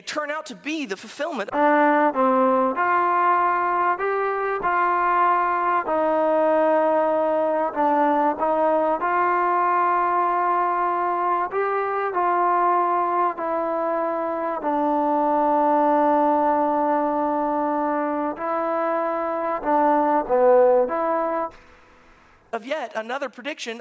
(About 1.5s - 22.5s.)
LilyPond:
\new Staff \with { instrumentName = "trombone" } { \time 4/4 \tempo 4 = 96 d'4 c'4 f'2 | g'4 f'2 dis'4~ | dis'2 d'4 dis'4 | f'1 |
g'4 f'2 e'4~ | e'4 d'2.~ | d'2. e'4~ | e'4 d'4 b4 e'4 | }